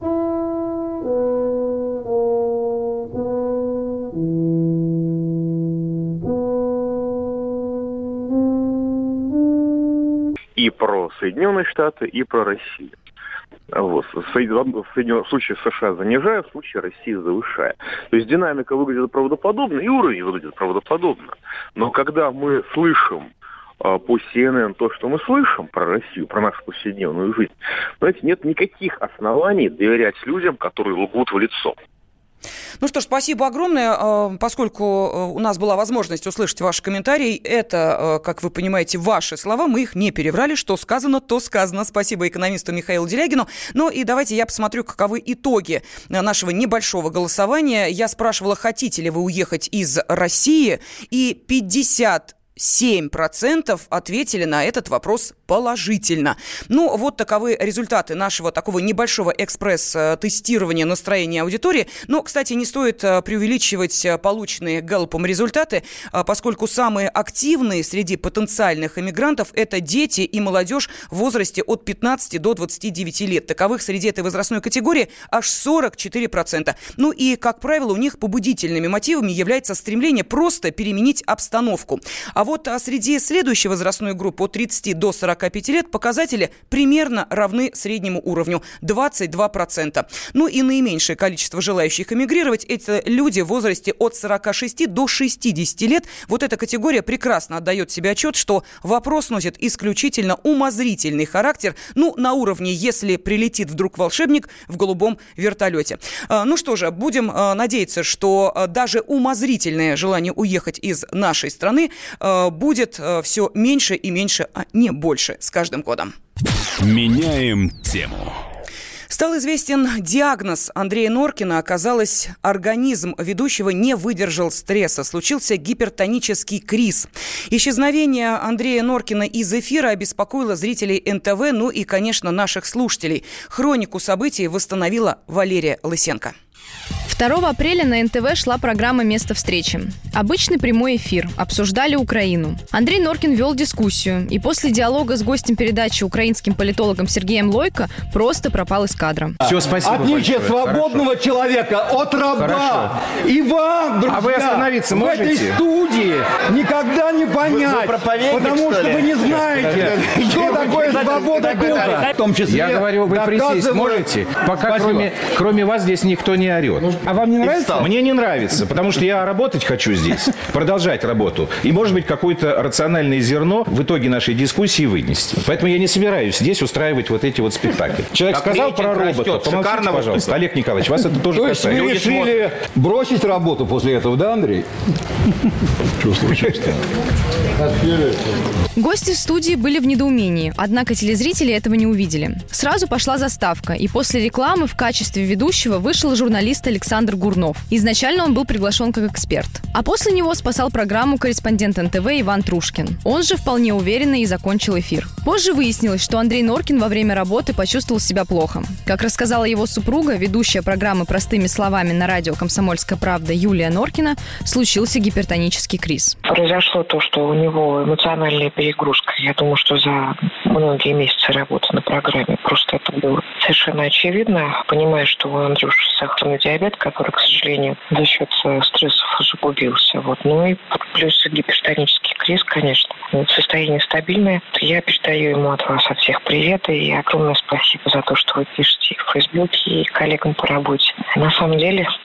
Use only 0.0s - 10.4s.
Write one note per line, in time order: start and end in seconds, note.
0.01 1.03 E4
1.03 2.04 B3
2.04 3.08 A#3
3.14 4.12 B3
4.12 6.19 E3
6.24 8.28 B3
8.28 9.30 C4
9.30 10.33 D4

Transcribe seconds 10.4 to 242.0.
и про Соединенные Штаты, и про Россию. Вот. В случае США занижая, в случае России завышая. То есть динамика выглядит правдоподобно, и уровень выглядит правдоподобно. Но когда мы слышим а, по CNN то, что мы слышим про Россию, про нашу повседневную жизнь, знаете, нет никаких оснований доверять людям, которые лгут в лицо. Ну что ж, спасибо огромное. А, поскольку э, у нас была возможность услышать ваши комментарии, это, как вы понимаете, ваши слова, мы их не переврали. Что сказано, то сказано. Спасибо экономисту Михаилу Делягину. Ну и давайте я посмотрю, каковы итоги нашего небольшого голосования. Я спрашивала, хотите ли вы уехать из России, и 50 7% ответили на этот вопрос положительно. Ну, вот таковы результаты нашего такого небольшого экспресс-тестирования настроения аудитории. Но, кстати, не стоит э, преувеличивать э, полученные Гэллопом результаты, э, поскольку самые активные среди потенциальных иммигрантов– это дети и молодежь в возрасте от 15 до 29 лет. Таковых среди этой возрастной категории аж 44%. Ну и, как правило, у них побудительными мотивами является стремление просто переменить обстановку. А вот а среди следующей возрастной группы от 30 до 45 лет показатели примерно равны среднему уровню– 22%. Ну и наименьшее количество желающих эмигрировать– это люди в возрасте от 46 до 60 лет. Вот эта категория прекрасно отдает себе отчет, что вопрос носит исключительно умозрительный характер, ну, на уровне, если прилетит вдруг волшебник в голубом вертолете. А, ну что же, будем а, надеяться, что даже умозрительное желание уехать из нашей страны будет э, все меньше и меньше, а не больше с каждым годом. Меняем тему. Стал известен диагноз Андрея Норкина. Оказалось, организм ведущего не выдержал стресса. Случился гипертонический криз. Исчезновение Андрея Норкина из эфира обеспокоило зрителей НТВ, ну и, конечно, наших слушателей. Хронику событий восстановила Валерия Лысенко. 2 апреля на НТВ шла программа «Место встречи». Обычный прямой эфир. Обсуждали Украину. Андрей Норкин вел дискуссию. И после диалога с гостем передачи украинским политологом Сергеем Лойко просто пропал из кадра. Все, спасибо Отличие свободного Хорошо. человека от раба. Хорошо. И вам, друзья, а вы остановиться можете? в этой студии никогда не понять. Вы, вы потому что, что вы не знаете, что такое свобода духа. В том числе Я говорю, вы присесть можете? Пока кроме, кроме вас здесь никто не орет. А а вам не нравится? Мне не нравится, потому что я работать хочу здесь, продолжать работу. И, может быть, какое-то рациональное зерно в итоге нашей дискуссии вынести. Поэтому я не собираюсь здесь устраивать вот эти вот спектакли. Человек как сказал про робота. Помолчите, пожалуйста. Олег Николаевич, вас это тоже То есть вы решили бросить работу после этого, да, Андрей? Что случилось Гости в студии были в недоумении, однако телезрители этого не увидели. Сразу пошла заставка, и после рекламы в качестве ведущего вышел журналист Александр Гурнов. Изначально он был приглашен как эксперт. А после него спасал программу корреспондент НТВ Иван Трушкин. Он же вполне уверенно и закончил эфир. Позже выяснилось, что Андрей Норкин во время работы почувствовал себя плохо. Как рассказала его супруга, ведущая программы «Простыми словами» на радио «Комсомольская правда» Юлия Норкина, случился гипертонический криз. Произошло то, что у него эмоциональная перегрузка. Я думаю, что за многие месяцы работы на программе просто это было совершенно очевидно. Понимая, что у Андрюши сахарный диабет, который, к сожалению, за счет стрессов загубился. Вот. Ну и плюс гипертонический криз, конечно. Состояние стабильное. Я передаю ему от вас, от всех привет и огромное спасибо за то, что вы пишете в Фейсбуке и коллегам по работе. На самом деле,